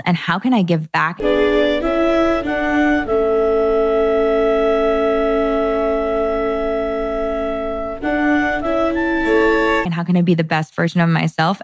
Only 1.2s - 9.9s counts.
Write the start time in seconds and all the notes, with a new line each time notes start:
1.20 B3 D4 G#4 D5
1.81 C#4 E4 A4 E5
2.43 D4 F#5
3.04 A3 C#4 E5
8.01 D4 F#5
8.61 C#4 E4 E5
8.94 A5
9.24 A3 C#5